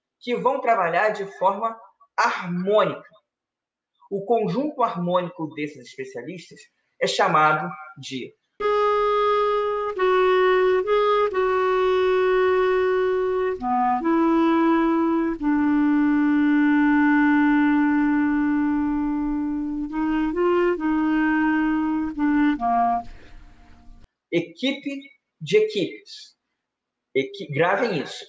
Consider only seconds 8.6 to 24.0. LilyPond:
\new Staff \with { instrumentName = "clarinet" } { \time 4/4 \tempo 4 = 133 gis'2. fis'4~ | fis'4 gis'4 fis'2~ | fis'2. b4 | e'2. d'4~ |
d'1~ | d'1~ | d'4 dis'4 f'4 dis'4~ | dis'2 d'4 ais4 | }